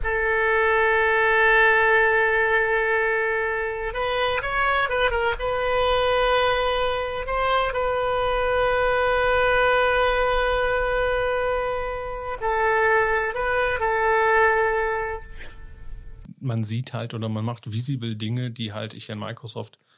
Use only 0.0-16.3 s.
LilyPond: \new Staff \with { instrumentName = "oboe" } { \time 4/4 \tempo 4 = 126 a'1~ | a'1~ | a'16 b'4 cis''4 b'8 ais'8 b'8.~ | b'2.~ b'16 c''8.~ |
c''16 b'2.~ b'8.~ | b'1~ | b'2 a'2 | b'4 a'2. | }